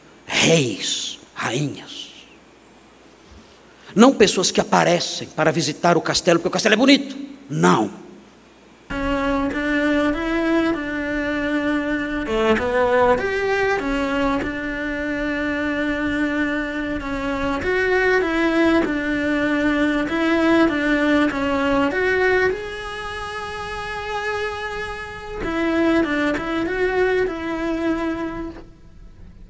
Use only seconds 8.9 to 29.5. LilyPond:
\new Staff \with { instrumentName = "cello" } { \time 4/4 \tempo 4 = 98 cis'4 d'4 e'4 d'4~ | d'4. a8 b4 g'4 | cis'4 d'2.~ | d'4~ d'16 cis'4 fis'4 e'8.~ |
e'16 d'2 e'4 d'8.~ | d'16 cis'4 fis'4 gis'4.~ gis'16~ | gis'2. e'4 | d'8 e'8 fis'4 e'2 | }